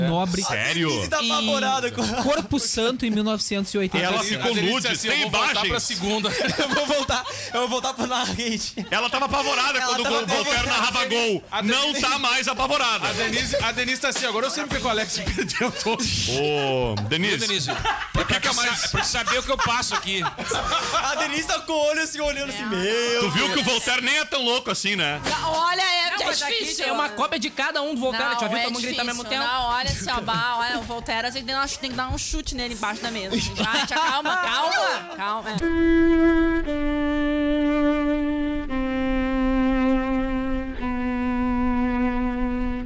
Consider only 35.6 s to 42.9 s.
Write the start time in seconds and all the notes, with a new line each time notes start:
35.60 E4
36.65 D4
38.68 C4
40.79 B3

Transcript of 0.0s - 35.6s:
é. nobre. Sério? Você tá em apavorado com... Corpo Santo em 1980. Ela ficou nude, assim, tem eu vou voltar pra segunda. Eu vou voltar, eu vou voltar pro narrate. Ela tava apavorada Ela quando tava o Voltaire apavorada. narrava gol. A Não tá mais apavorada. A Denise, a Denise tá assim, agora eu sei porque que o Alex perdeu todo. Ô, Denise. Denise, Por que, que é mais. é pra saber o que eu passo aqui. A Denise tá com o olho assim, olhando assim, meu. Tu viu que o Voltaire nem é tão louco assim, né? Olha, é, Não, é mas aqui difícil. tem uma cópia de cada um do Voltaire. Não, Já viu é todo mundo gritar ao mesmo difícil. tempo? Não, olha assim, ó, bah, olha, o Voltaire, você tem, que dar- tem que dar um chute nele embaixo da mesa. Gente, calma, calma, calma.